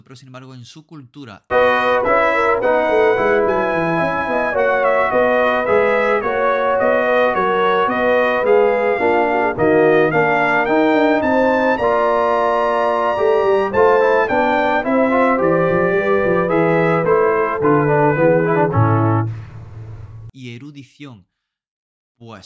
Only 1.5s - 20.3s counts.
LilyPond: <<
  \new Staff \with { instrumentName = "trumpet" } { \time 4/4 \tempo 4 = 108 dis''4 e''4 fis''4. gis''8~ | gis''4. fis''8 e''8 dis''4 e''8~ | e''8 cis''4 dis''4 cis''4 dis''8~ | dis''8 f''2 dis''4 f''8~ |
f''8 g''4 a''4 ais''4.~ | ais''2 a''4 g''4 | e''4 d''2 e''4 | c''4 b'2 a'4 | }
  \new Staff \with { instrumentName = "horn" } { \time 4/4 b'4. ais'8 b'2~ | b'8 e''8 dis''8 cis''4 b'4.~ | b'8 cis''4. b'8 ais'4 b'8~ | b'4. f'8 fis'16 gis'16 fis'4 ais'8~ |
ais'4. c''4 d''4.~ | d''2 c''4 d''4 | c''2 b'2~ | b'8 a'4. gis'4 e'4 | }
  \new Staff \with { instrumentName = "trombone" } { \time 4/4 fis'4 e'4 dis'4 e'4~ | e'4. fis'2 gis'8~ | gis'8 fis'2.~ fis'8~ | fis'8 gis'4 d'4 ais4 d'8~ |
d'8 dis'2 f'4.~ | f'4 g'4 f'8 e'8 d'4 | e'8 f'8 g'2 gis'4 | e'4 f'8 d'8 b8 e'16 d'16 cis'4 | }
  \new Staff \with { instrumentName = "tuba" } { \time 4/4 b4 cis'4 b8 a8 gis8 fis8 | e8 cis'8 b8 ais4 b4 gis8~ | gis8 ais4 b4 fis4 b8~ | b8 gis4 ais4 dis4 ais8~ |
ais8 dis'8 d'8 c'4 ais4.~ | ais4 a8 g8 a4 b4 | c'4 e8 f8 g8 f8 e4 | a4 d4 e4 a,4 | }
>>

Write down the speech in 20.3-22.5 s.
y erudición, pues